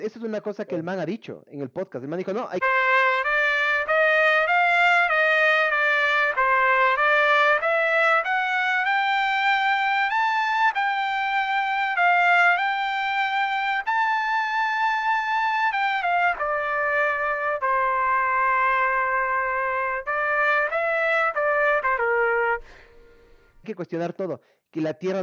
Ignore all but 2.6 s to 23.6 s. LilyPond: \new Staff \with { instrumentName = "trumpet" } { \time 4/4 \tempo 4 = 96 c''4 d''4 dis''4 f''4 | dis''4 d''4 c''4 d''4 | e''4 fis''4 g''2 | a''4 g''2 f''4 |
g''2 a''2~ | a''4 g''8 f''8 d''2 | c''1 | d''4 e''4 d''8. c''16 ais'4 | }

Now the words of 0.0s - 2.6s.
eso es una cosa que el man ha dicho en el podcast. El man dijo, no, hay